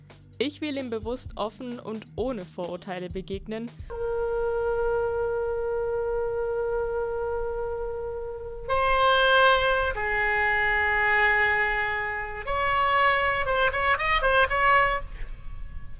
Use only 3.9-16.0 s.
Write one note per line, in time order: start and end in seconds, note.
3.90 8.68 A#4
8.68 9.94 C5
9.95 12.45 G#4
12.45 13.45 C#5
13.45 13.71 C5
13.72 13.97 C#5
13.97 14.22 D#5
14.22 14.47 C5
14.49 14.99 C#5